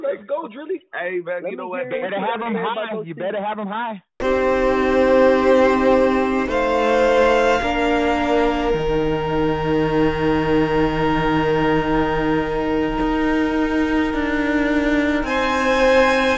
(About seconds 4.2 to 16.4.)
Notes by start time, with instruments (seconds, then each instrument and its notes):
4.20 cello C4, viola D#4, violin G4 C5
6.47 cello A3, violin C5 F5
7.61 cello A#3, viola D4, violin A#4
8.73 cello D#3, viola D#4, violin G5
13.00 cello D#4
14.13 cello D4
15.23 cello C4, violin C5 G#5